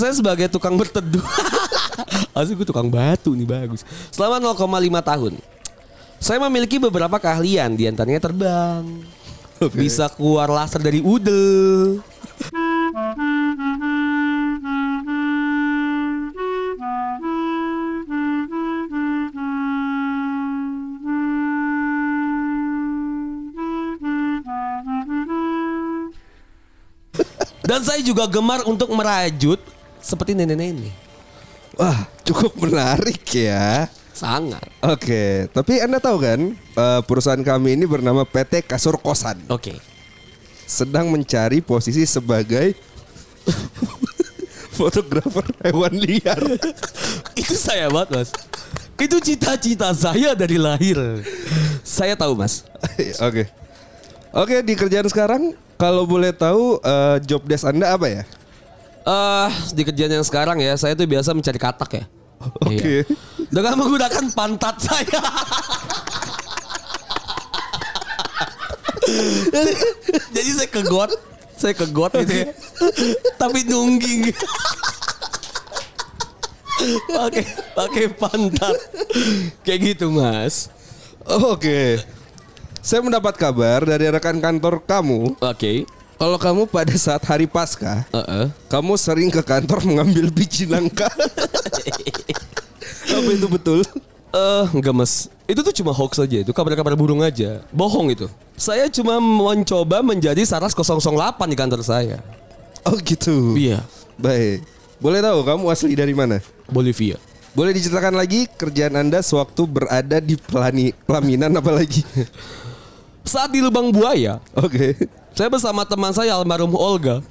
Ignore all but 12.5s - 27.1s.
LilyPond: \new Staff \with { instrumentName = "clarinet" } { \time 4/4 \tempo 4 = 141 e'4 a8 d'4 cis'8 d'4~ | d'4 cis'4 d'2~ | d'4 fis'4 b4 e'4~ | e'4 d'4 e'4 d'4 |
cis'1 | d'1~ | d'2 e'4 d'4 | b4 c'8 d'8 e'2 | }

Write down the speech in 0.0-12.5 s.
saya sebagai tukang berteduh. Asli gue tukang batu nih bagus. Selama 0,5 tahun. Saya memiliki beberapa keahlian, di antaranya terbang. Oke. Bisa keluar laser dari udel.